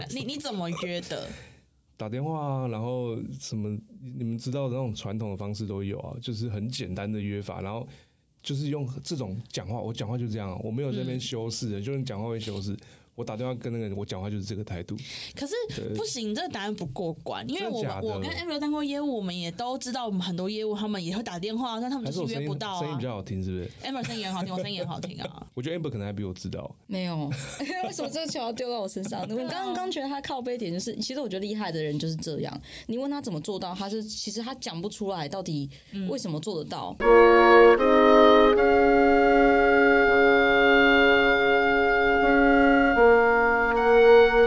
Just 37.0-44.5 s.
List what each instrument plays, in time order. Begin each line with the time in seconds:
37.00 bassoon A#3, horn F4 A#4, oboe C#5
37.76 bassoon C4, horn D#4 G#4, oboe D#5
38.53 horn C#4, bassoon C#4, oboe F5
40.06 bassoon C#3
42.21 bassoon C#4
42.95 bassoon A#3, horn A#4
43.75 oboe F#5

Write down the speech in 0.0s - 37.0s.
你你怎么约的？打电话啊，然后什么你们知道的那种传统的方式都有啊，就是很简单的约法，然后就是用这种讲话，我讲话就这样啊，我没有在那边修饰的，就是讲话会修饰。我打电话跟那个人，我讲话就是这个态度。可是 不行，这个答案不过关，因为我我跟 Amber 当过业务，我们也都知道，我们很多业务他们也会打电话，但他们还就是约不到啊声音比。较好听，是不是？Amber 声音也很好听，我声音也很好听啊。我觉得 Amber 可能还比我知道。没有，为什么这个球要丢到我身上？我刚刚刚觉得他靠背点就是，其实我觉得厉害的人就是这样。你问他怎么做到，他是其实他讲不出来到底为什么做得到。